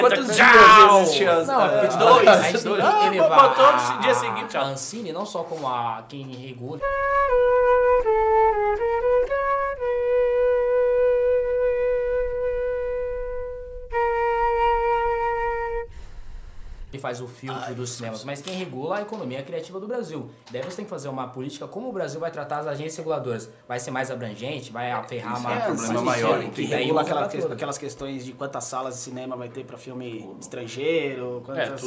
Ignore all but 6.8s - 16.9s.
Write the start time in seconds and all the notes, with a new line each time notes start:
6.80 C#5
7.28 B4
8.04 A4
8.51 G#4
8.78 A#4
9.01 B4
9.28 C#5
9.77 B4
13.91 A#4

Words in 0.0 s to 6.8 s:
quantos tchau! dias existe as- Não, dois, a Ah, elevar botou a, no dia seguinte, Ancine não só como a, quem regula